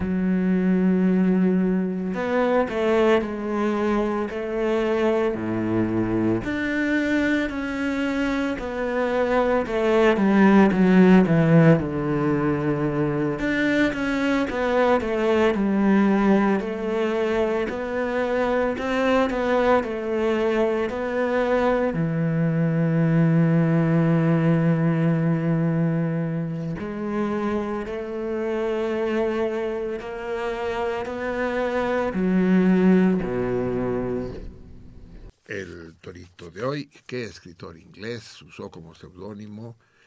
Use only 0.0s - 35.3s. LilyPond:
\new Staff \with { instrumentName = "cello" } { \time 4/4 \tempo 4 = 56 fis2 b8 a8 gis4 | a4 a,4 d'4 cis'4 | b4 a8 g8 fis8 e8 d4~ | d8 d'8 cis'8 b8 a8 g4 a8~ |
a8 b4 c'8 b8 a4 b8~ | b8 e2.~ e8~ | e4 gis4 a2 | ais4 b4 fis4 b,4 | }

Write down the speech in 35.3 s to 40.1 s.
el torito de hoy, que escritor inglés usó como seudónimo